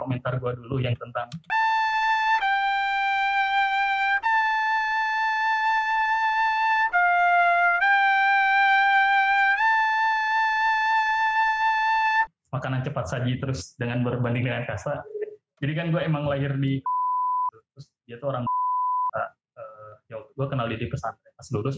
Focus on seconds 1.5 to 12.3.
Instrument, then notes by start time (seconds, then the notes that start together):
trumpet
1.50 A5
2.40 G5
4.22 A5
6.92 F5
7.80 G5
9.56 A5